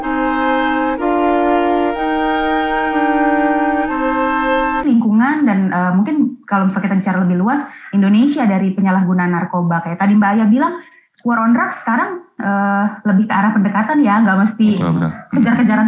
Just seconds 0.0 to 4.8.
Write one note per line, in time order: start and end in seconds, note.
0.00 0.98 C4
0.00 0.97 D#4
0.00 0.97 C5
0.00 0.97 G#5
0.97 1.94 D4
0.97 1.94 F4
0.97 3.87 A#4
0.97 1.94 F5
1.94 2.91 D#4
1.94 4.83 D#4
1.94 3.86 G5
2.91 3.87 D4
3.86 4.83 C4
3.86 4.83 C5
3.86 4.83 A5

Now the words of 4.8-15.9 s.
lingkungan, dan uh, mungkin kalau misalnya kita bicara lebih luas, Indonesia dari penyalahgunaan narkoba. Kayak tadi Mbak Aya bilang, war on drugs sekarang uh, lebih ke arah pendekatan ya, nggak mesti kejar-kejaran